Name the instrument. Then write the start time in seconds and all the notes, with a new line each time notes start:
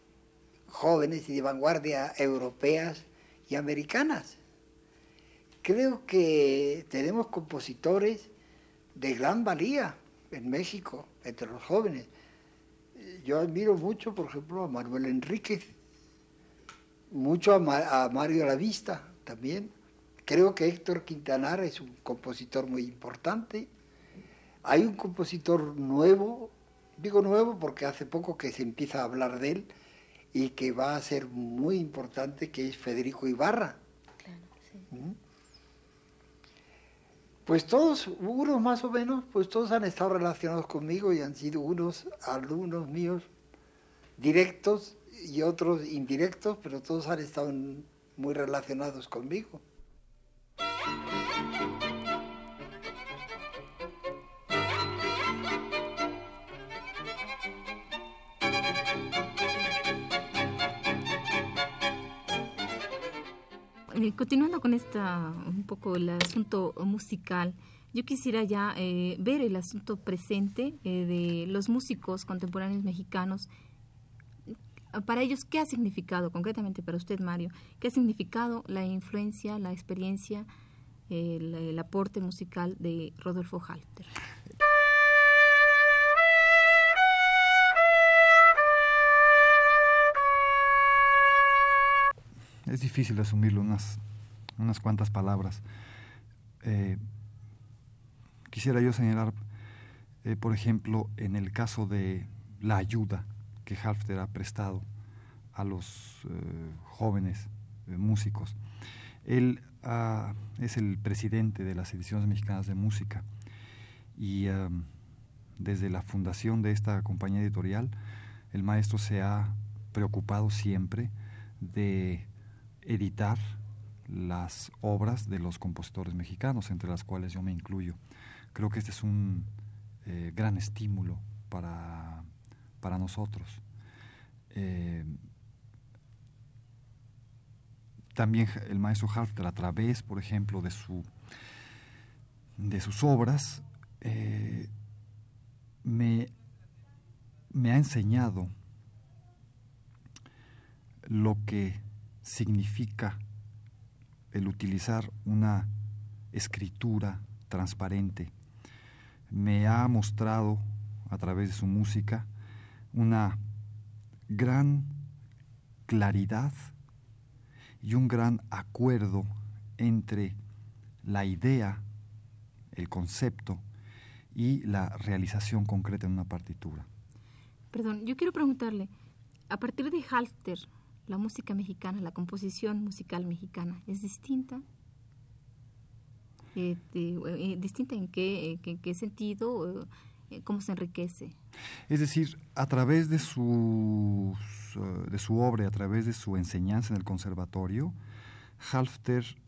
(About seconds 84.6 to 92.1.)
trumpet
84.60 D5
86.15 E5
86.95 F#5
87.75 E5
88.56 D5
90.15 C#5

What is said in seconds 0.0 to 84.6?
jóvenes y de vanguardia europeas y americanas. Creo que tenemos compositores de gran valía en México, entre los jóvenes. Yo admiro mucho, por ejemplo, a Manuel Enríquez, mucho a, a Mario Lavista también. Creo que Héctor Quintanar es un compositor muy importante. Hay un compositor nuevo, digo nuevo porque hace poco que se empieza a hablar de él y que va a ser muy importante, que es Federico Ibarra. Claro, sí. ¿Mm? Pues todos, unos más o menos, pues todos han estado relacionados conmigo y han sido unos alumnos míos directos y otros indirectos, pero todos han estado muy relacionados conmigo. Eh, continuando con esta, un poco el asunto musical, yo quisiera ya eh, ver el asunto presente eh, de los músicos contemporáneos mexicanos. Para ellos, ¿qué ha significado, concretamente para usted, Mario, qué ha significado la influencia, la experiencia, el, aporte musical de Rodolfo Halter?